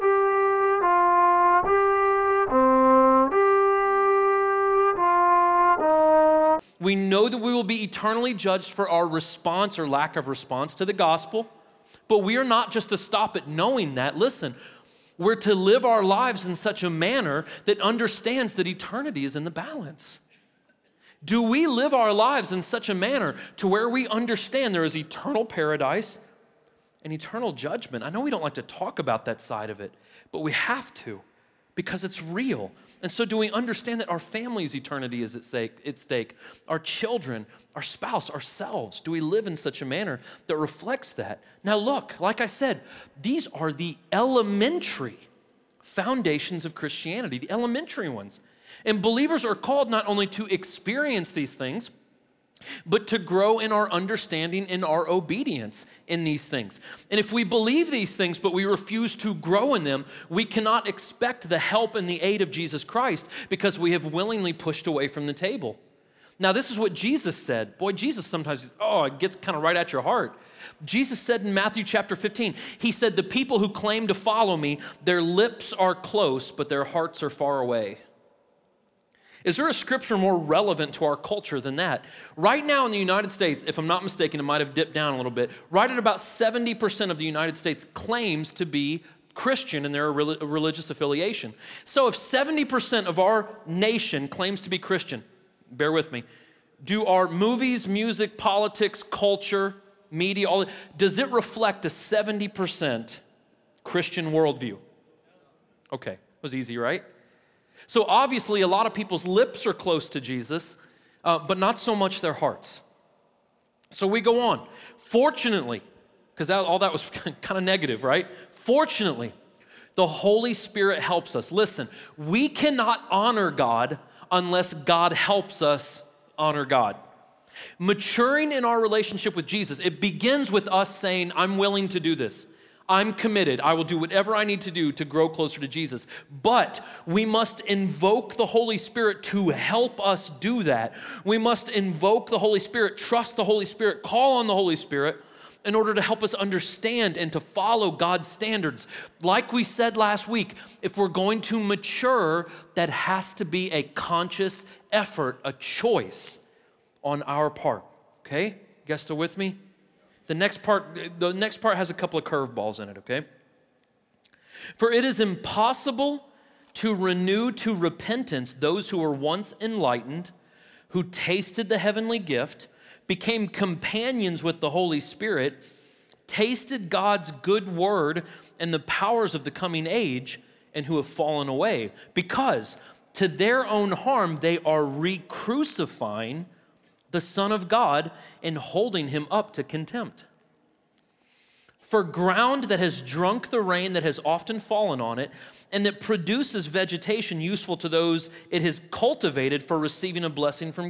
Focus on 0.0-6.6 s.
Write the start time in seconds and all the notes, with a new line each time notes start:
0.00 G4
0.81 F4
1.65 G4
2.50 C4
3.31 G4
4.96 F4
5.79 D#4